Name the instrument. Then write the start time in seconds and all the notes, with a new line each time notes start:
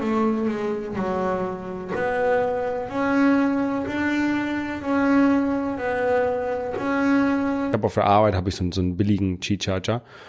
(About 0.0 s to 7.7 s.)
double bass
0.00 A3
0.48 G#3
0.95 F#3
1.95 B3
2.89 C#4
3.86 D4
4.81 C#4
5.78 B3
6.77 C#4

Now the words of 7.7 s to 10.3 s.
hab auf der Arbeit habe ich so, einen- so einen billigen Qi-Charger.